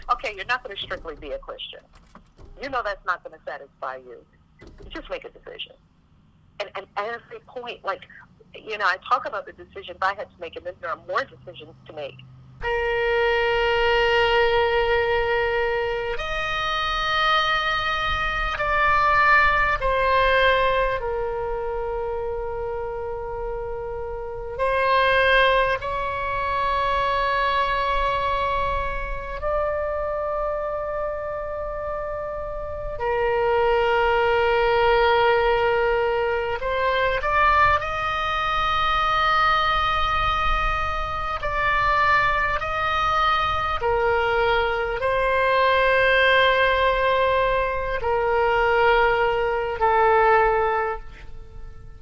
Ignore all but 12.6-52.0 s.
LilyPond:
\new Staff \with { instrumentName = "oboe" } { \time 4/4 \tempo 4 = 50 ais'2. dis''4~ | dis''4 d''4 c''4 ais'4~ | ais'2 c''4 cis''4~ | cis''2 d''2~ |
d''4 ais'2. | c''8 d''8 dis''2. | d''4 dis''4 ais'4 c''4~ | c''4. ais'4. a'4 | }